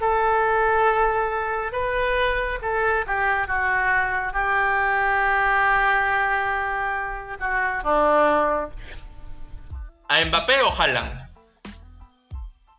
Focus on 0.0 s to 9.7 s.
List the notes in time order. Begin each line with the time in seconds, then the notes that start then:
0.00 A4
1.72 B4
2.61 A4
3.06 G4
3.47 F#4
4.33 G4
7.39 F#4
7.83 D4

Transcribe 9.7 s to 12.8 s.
¿A Mbappé o Haaland?